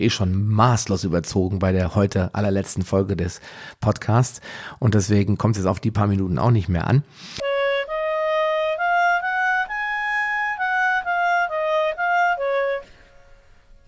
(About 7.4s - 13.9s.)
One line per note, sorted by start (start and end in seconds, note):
7.40 7.85 C#5
7.87 8.77 D#5
8.77 9.21 F5
9.21 9.66 F#5
9.67 10.58 G#5
10.58 11.03 F#5
11.04 11.48 F5
11.48 11.94 D#5
11.96 12.36 F5
12.36 12.82 C#5